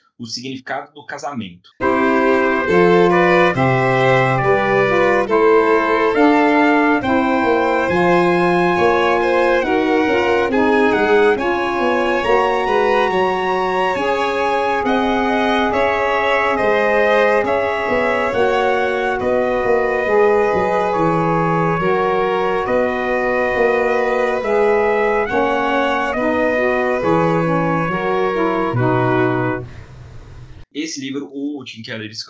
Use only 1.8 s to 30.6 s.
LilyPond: <<
  \new Staff \with { instrumentName = "trumpet" } { \time 4/4 \tempo 4 = 69 c''4. d''8 e''4 d''4 | c''4 f''4 g''4 gis''4~ | gis''4 fis''4 gis''8 fis''8 gis''4 | ais''2 gis''4 fis''4 |
e''4 dis''4 e''4 fis''4 | dis''2 cis''2 | dis''2 e''4 fis''4 | dis''4 cis''2 b'4 | }
  \new Staff \with { instrumentName = "violin" } { \time 4/4 g'4 a'8 b'8 c''4 b'4 | a'2 c''2 | cis''8 c''8 ais'4 gis'4 cis''4~ | cis''8 b'8 cis''2 dis''4 |
cis''4 c''4 cis''2 | b'2. ais'4 | b'2. cis''4 | b'2 ais'4 fis'4 | }
  \new Staff \with { instrumentName = "saxophone" } { \time 4/4 e'4 f'4 g'4. f'8 | e'4 d'4 e'4 f'4~ | f'4 fis'8 f'8 dis'4 f'4 | fis'2 gis'2~ |
gis'2. fis'4~ | fis'4 gis'2 fis'4~ | fis'2 gis'4 cis'4 | dis'8 fis'8 gis'8 cis'8 fis'8 e'8 dis'4 | }
  \new Staff \with { instrumentName = "tuba" } { \time 4/4 c'4 f4 c4 g4 | a4 d'4 c'8 ais8 f4 | ais4 dis'8 cis'8 c'8 gis8 cis'8 b8 | ais8 gis8 fis4 cis'4 c'4 |
cis'4 gis4 cis'8 b8 ais4 | b8 ais8 gis8 fis8 e4 fis4 | b4 ais4 gis4 ais4 | b4 e4 fis4 b,4 | }
>>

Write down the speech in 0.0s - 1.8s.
o Significado do Casamento.